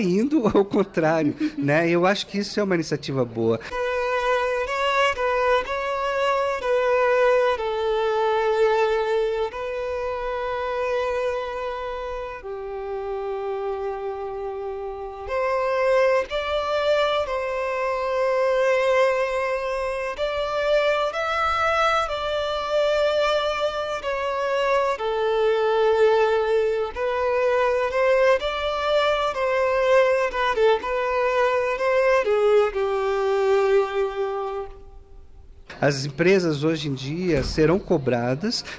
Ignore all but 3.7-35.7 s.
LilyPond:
\new Staff \with { instrumentName = "violin" } { \time 4/4 \tempo 4 = 62 b'4 cis''8 b'8 cis''4 b'4 | a'2 b'2~ | b'4 g'2. | c''4 d''4 c''2~ |
c''4 d''4 e''4 d''4~ | d''4 cis''4 a'2 | b'4 c''8 d''4 c''4 b'16 a'16 | b'4 c''8 gis'8 g'2 | }